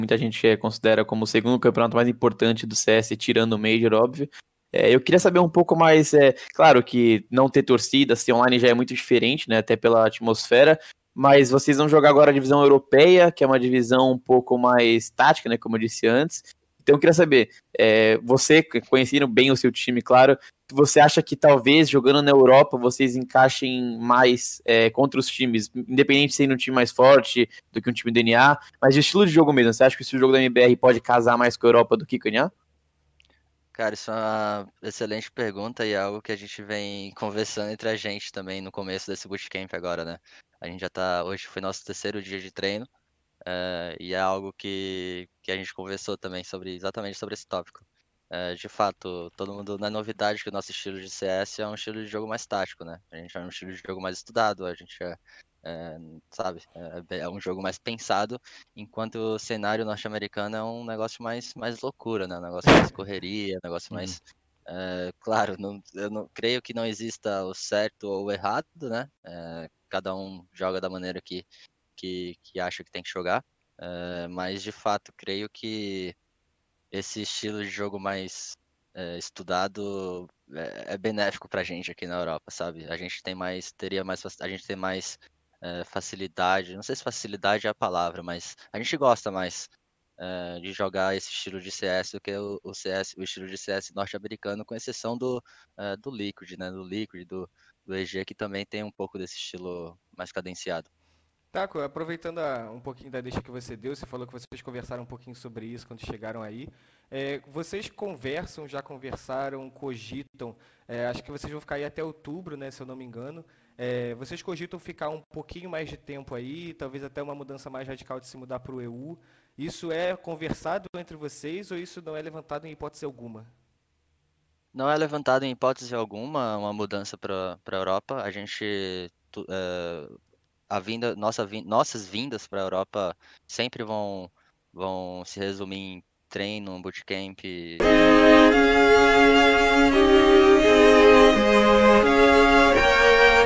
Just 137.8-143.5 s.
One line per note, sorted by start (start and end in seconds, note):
137.80 138.52 C4
137.80 138.52 D#4
137.80 139.92 G#4
137.80 138.51 D#5
138.51 139.93 C#4
138.51 140.64 C#4
138.51 139.91 F5
139.91 141.36 D#4
139.91 140.62 G4
139.91 142.03 D#5
140.62 141.34 C4
140.62 141.32 G#4
141.34 142.02 G#3
141.34 142.75 G#4
141.34 142.05 C5
142.02 142.72 C#4
142.02 143.46 C#5
142.02 142.74 F5
142.74 143.46 A#3
142.74 143.45 A#4
142.74 143.45 G5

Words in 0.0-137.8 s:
Muita gente considera como o segundo campeonato mais importante do CS, tirando o Major, óbvio. É, eu queria saber um pouco mais, é, claro que não ter torcida, ser online já é muito diferente, né? Até pela atmosfera. Mas vocês vão jogar agora a divisão europeia, que é uma divisão um pouco mais tática, né? Como eu disse antes. Então eu queria saber, é, você conhecendo bem o seu time, claro, você acha que talvez jogando na Europa vocês encaixem mais é, contra os times, independente de ser um time mais forte do que um time do NA, mas de estilo de jogo mesmo, você acha que o jogo da MBR pode casar mais com a Europa do que com o NA? Cara, isso é uma excelente pergunta e é algo que a gente vem conversando entre a gente também no começo desse bootcamp agora, né? A gente já tá, hoje foi nosso terceiro dia de treino, uh, e é algo que, que a gente conversou também sobre, exatamente sobre esse tópico. Uh, de fato, todo mundo, não é novidade que o nosso estilo de CS é um estilo de jogo mais tático, né? A gente é um estilo de jogo mais estudado, a gente é, é sabe, é, é, um jogo mais pensado, enquanto o cenário norte-americano é um negócio mais, mais loucura, né? Um negócio mais correria, um negócio mais... Uhum. É, claro, não, eu não creio que não exista o certo ou o errado, né? É, cada um joga da maneira que, que, que acha que tem que jogar. Mas de fato, creio que esse estilo de jogo mais uh, estudado é, é benéfico para a gente aqui na Europa, sabe? A gente tem mais, teria mais, a gente tem mais uh, facilidade. Não sei se facilidade é a palavra, mas a gente gosta mais de jogar esse estilo de CS do que o, o CS, o estilo de CS norte-americano, com exceção do, do Liquid, né? Do Liquid, do, do EG, que também tem um pouco desse estilo mais cadenciado. Taco, aproveitando a, um pouquinho da deixa que você deu, você falou que vocês conversaram um pouquinho sobre isso quando chegaram aí. É, vocês conversam, já conversaram, cogitam, é, acho que vocês vão ficar aí até outubro, né, se eu não me engano. É, vocês cogitam ficar um pouquinho mais de tempo aí, talvez até uma mudança mais radical de se mudar para o EU. Isso é conversado entre vocês ou isso não é levantado em hipótese alguma? Não é levantado em hipótese alguma uma mudança para a Europa. A gente é, a vinda, nossa, nossas vindas para a Europa sempre vão, vão se resumir em treino, bootcamp,